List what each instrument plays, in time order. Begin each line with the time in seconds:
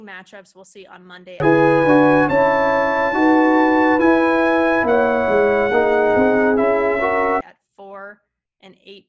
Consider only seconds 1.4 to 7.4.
1.40 tuba E4, trombone G#4, horn B4, trumpet G#5
1.84 tuba D4, trombone F#4
2.28 tuba C#4, trombone E4, horn C#5, trumpet A5
3.12 tuba D#4, trombone F#4, horn B4
3.98 tuba E4, trombone E4, trumpet G#5
4.83 tuba A#3, horn C#5, trumpet F#5
5.27 tuba G#3
5.70 tuba A#3, trombone D#4, horn G#4
6.15 tuba C4
6.56 tuba C#4, trombone E4, trumpet E5
7.00 trombone F#4, horn A#4